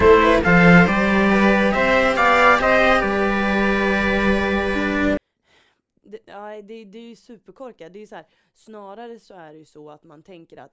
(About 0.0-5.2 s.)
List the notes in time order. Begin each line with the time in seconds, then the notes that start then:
0.00 A3 E4 A4 C5
0.21 B4
0.42 F3 A4 C5 F5
0.87 G3 G4 D5
1.31 B4
1.71 C4 C5 E5
2.15 B3 D5 F5
2.59 C4 C5 D#5
3.00 G3 B4 D5
4.74 D4